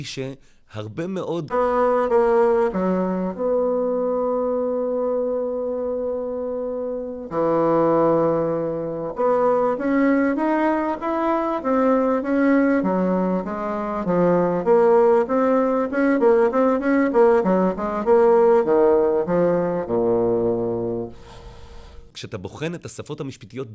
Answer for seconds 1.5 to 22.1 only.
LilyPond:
\new Staff \with { instrumentName = "bassoon" } { \time 4/4 \tempo 4 = 98 b4 ais4 fis4 b4~ | b1~ | b4. e2~ e8~ | e8 b4 cis'4 dis'4 e'8~ |
e'8 c'4 cis'4 fis4 gis8~ | gis8 f4 ais4 c'4 cis'8 | ais8 c'8 cis'8 ais8 fis8 gis8 ais4 | dis4 f4 ais,2 | }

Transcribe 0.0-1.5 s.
שהרבה מאוד,